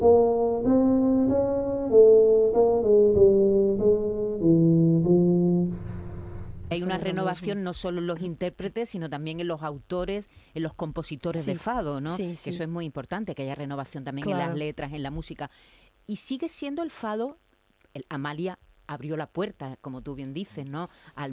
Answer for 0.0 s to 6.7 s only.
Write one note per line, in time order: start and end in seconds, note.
0.00 0.63 A#3
0.65 1.28 C4
1.28 1.90 C#4
1.90 2.53 A3
2.53 2.83 A#3
2.83 3.14 G#3
3.15 3.78 G3
3.78 4.40 G#3
4.40 5.03 E3
5.04 5.67 F3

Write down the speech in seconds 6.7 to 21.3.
hay una renovación no solo en los intérpretes, sino también en los autores, en los compositores Sí. de fado, ¿no? Sí, Que eso es muy importante, que haya renovación también en las letras, en la música. Y sigue siendo el fado, el Amalia abrió la puerta, como tú bien dices, ¿no? Al